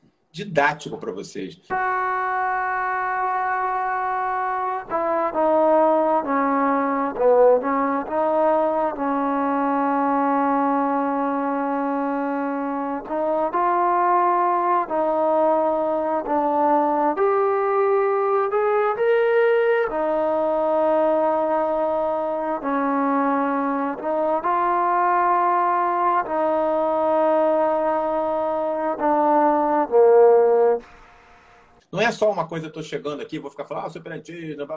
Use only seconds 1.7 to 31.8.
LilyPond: \new Staff \with { instrumentName = "trombone" } { \time 4/4 \tempo 4 = 66 fis'2.~ fis'8 e'8 | dis'4 cis'4 b8 cis'8 dis'4 | cis'1~ | cis'8 dis'8 f'4. dis'4. |
d'4 g'4. gis'8 ais'4 | dis'2. cis'4~ | cis'8 dis'8 f'2 dis'4~ | dis'2 d'4 ais4 | }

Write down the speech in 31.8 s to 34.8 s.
Não é só uma coisa, eu estou chegando aqui, vou ficar falando, ah, superantino, blá,